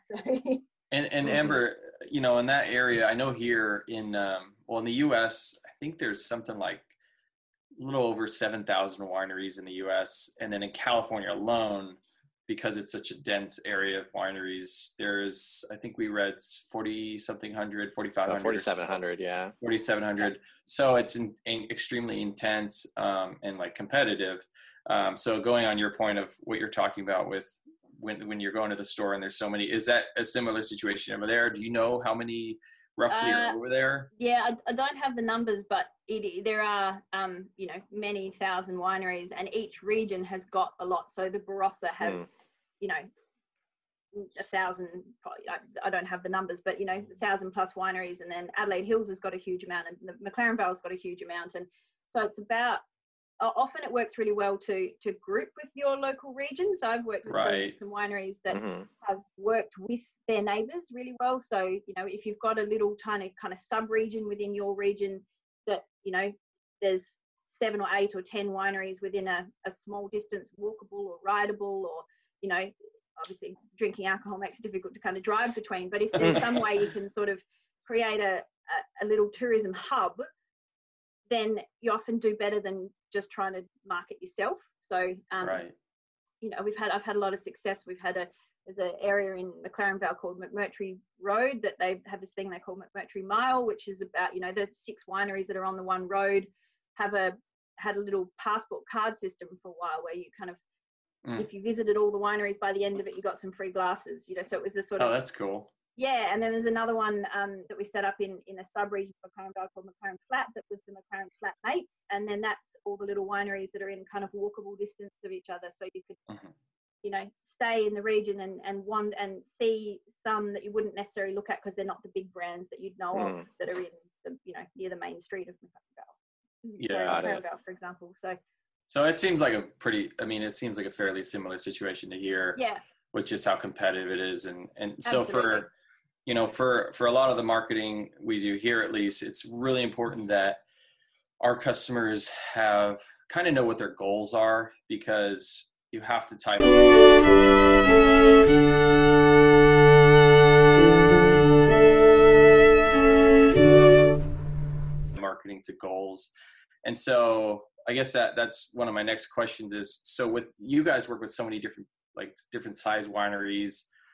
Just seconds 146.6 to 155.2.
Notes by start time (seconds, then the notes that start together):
146.60 B3 D4 F#4 D5
146.93 A3
147.23 G3 B4 E5
147.83 A3 C#4 A4
148.46 D3 D4 F#5
150.77 E3
151.09 F3
151.36 D3
151.68 A3 E5
152.92 C#4
153.53 D3 F#4 D5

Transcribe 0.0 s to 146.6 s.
So. And, and. Amber, you know, in that area, I know here in um, well in the U.S., I think there's something like a little over 7,000 wineries in the US. And then in California alone, because it's such a dense area of wineries, there's, I think we read 40 something hundred, 4,500. 4,700, yeah. 4,700. So it's in, in extremely intense um, and like competitive. Um, so going on your point of what you're talking about with when, when you're going to the store and there's so many, is that a similar situation over there? Do you know how many roughly uh, over there? Yeah, I, I, don't have the numbers, but it, there are, um, you know, many thousand wineries, and each region has got a lot. So the Barossa has, mm. You know, a thousand. I, I don't have the numbers, but you know, a thousand plus wineries, and then Adelaide Hills has got a huge amount, and the McLaren Vale's got a huge amount, and so it's about often it works really well to to group with your local region. So I've worked with right. some, some, wineries that mm-hmm. have worked with their neighbours really well. So you know, if you've got a little tiny kind of sub region within your region that you know there's seven or eight or ten wineries within a, a small distance, walkable or rideable, or you know, obviously drinking alcohol makes it difficult to kind of drive between. But if there's some way you can sort of create a, a, a little tourism hub then you often do better than just trying to market yourself. So, um, right. you know, we've had I've had a lot of success. We've had a there's an area in McLaren Vale called McMurtrie Road that they have this thing they call McMurtrie Mile, which is about you know the six wineries that are on the one road have a had a little passport card system for a while where you kind of mm. if you visited all the wineries by the end of it you got some free glasses you know so it was a sort oh, of oh that's cool yeah, and then there's another one um, that we set up in, in a sub-region of McLaren called McLaren Flat that was the McLaren Flat Mates, and then that's all the little wineries that are in kind of walkable distance of each other, so you could, mm-hmm. you know, stay in the region and and one and see some that you wouldn't necessarily look at because they're not the big brands that you'd know mm. of that are in the you know near the main street of McLaren. Yeah, so, for example. So. So it seems like a pretty. I mean, it seems like a fairly similar situation to here. Yeah. Which is how competitive it is, and and Absolutely. so for you know for for a lot of the marketing we do here at least it's really important that our customers have kind of know what their goals are because you have to tie